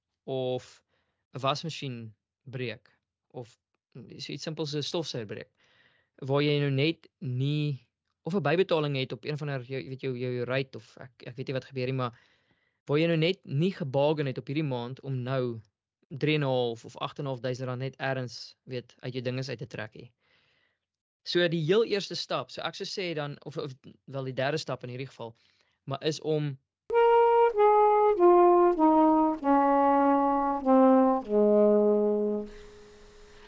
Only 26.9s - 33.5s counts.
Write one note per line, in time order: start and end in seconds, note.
26.90 27.52 A#4
27.53 28.14 G#4
28.14 28.74 F4
28.74 29.36 D#4
29.39 30.61 C#4
30.61 31.22 C4
31.22 32.46 G#3